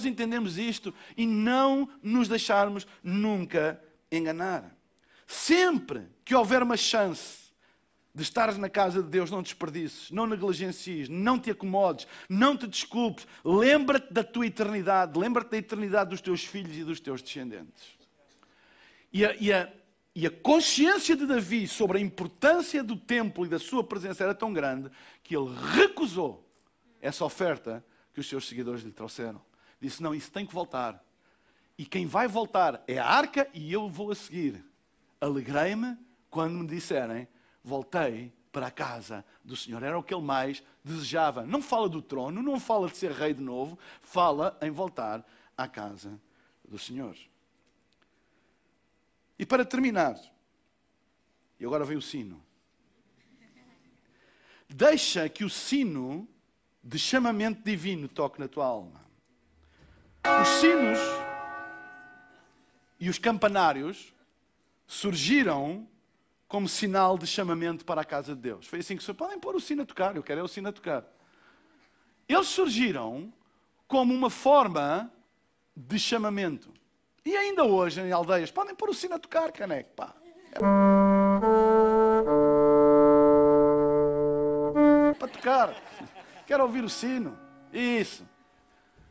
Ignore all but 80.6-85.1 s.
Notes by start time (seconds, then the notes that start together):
80.60 G3
81.40 A3
82.25 D3
84.73 D4